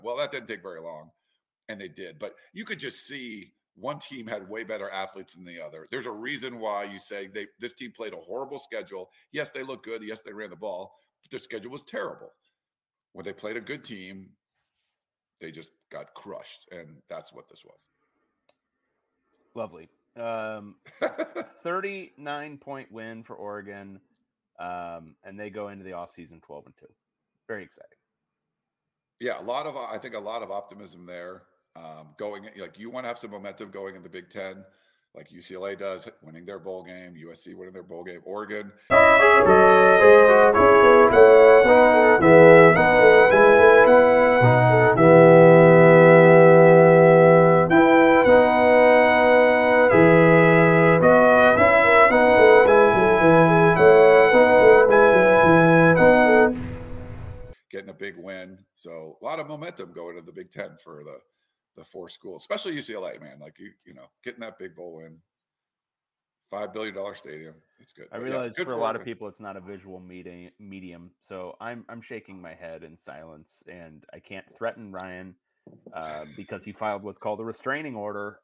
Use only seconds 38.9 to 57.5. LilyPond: <<
  \new Staff \with { instrumentName = "trumpet" } { \time 4/4 \tempo 4 = 109 e''4 dis''2 cis''4 | fis''2 e''4 fis''4 | gis''4 fis''2 e''4~ | e''1 |
g''4 fis''2. | e''2 dis''4 e''4 | fis''4 gis''2 fis''4~ | fis''4 gis''2 fis''4 | }
  \new Staff \with { instrumentName = "horn" } { \time 4/4 dis''8 cis''4. c''4 gis'4 | cis''4 b'8 a'8 gis'4 b'4~ | b'2~ b'8 a'8 g'4~ | g'1 |
b'1~ | b'2.~ b'8 ais'8 | b'4. a'8 b'8 gis'8 cis''4 | b'2.~ b'8 a'8 | }
  \new Staff \with { instrumentName = "trombone" } { \time 4/4 e'8 gis'8 a'4 gis'8 fis'8 e'4~ | e'4 dis'4 b4 dis'4 | e'2 dis'4 b4~ | b1 |
e'4 dis'2. | gis'2 fis'4 e'4 | dis'4 e'2. | dis'4 e'2 dis'4 | }
  \new Staff \with { instrumentName = "tuba" } { \time 4/4 cis'4 fis4 gis4 cis'8 b8 | a4 b4 e4 b8 a8 | gis8 a8 b4 b,4 e4~ | e1 |
e'4 b2. | e2 b4 cis'4 | b8 a8 gis8 fis8 e4 a4 | b8 a8 gis8 fis8 e4 b4 | }
>>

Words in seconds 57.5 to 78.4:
getting a big win. So a lot of momentum going to the Big Ten for the the four schools, especially UCLA, man. Like you, you know, getting that big bowl win, five billion dollar stadium. It's good. I But realize good for a lot of people it's not a visual medium, medium, so I'm I'm shaking my head in silence, and I can't threaten Ryan uh, because he filed what's called a restraining order.